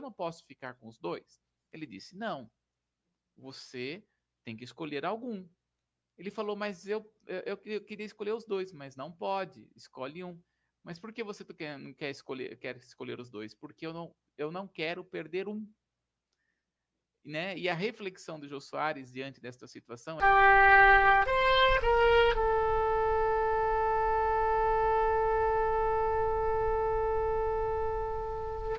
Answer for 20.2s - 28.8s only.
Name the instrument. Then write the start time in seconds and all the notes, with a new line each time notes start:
oboe
20.20 G4
21.26 C5
21.82 A#4
22.35 A4